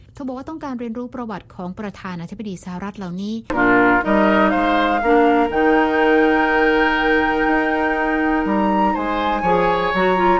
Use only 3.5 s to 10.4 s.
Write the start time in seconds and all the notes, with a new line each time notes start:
3.50 A#2 D4 F4 A#4
4.01 G3 D#4 A#4 D#5
4.49 G#3 C5 F5
5.02 A#3 D4 A#4
5.49 D#3 D#4 G5
7.47 D#4
8.45 G3 A#5
8.93 G#3 C5 G#5
9.42 F3 G#4 C#5
9.94 F#3 F#4 A#5
10.16 F4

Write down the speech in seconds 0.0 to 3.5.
เธอบอกว่าต้องการเรียนรู้ประวัติของประธานาธิบดีสหรัฐเหล่านี้